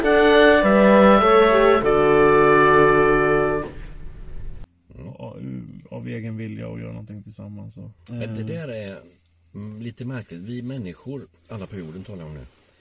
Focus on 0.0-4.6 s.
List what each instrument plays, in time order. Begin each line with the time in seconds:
0.00 cello D4, horn A4, clarinet D5, oboe F#5
0.62 cello G3, horn B4, oboe E5
1.20 cello A3, horn A4, clarinet C#5
1.50 horn G4
1.81 cello D3, horn F#4, clarinet A4, oboe D5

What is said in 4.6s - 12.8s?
Mm. av, av egen vilja och gör någonting tillsammans. Så. Men det Eh, där är mm, lite märkligt. Vi människor, alla på jorden talar jag om nu,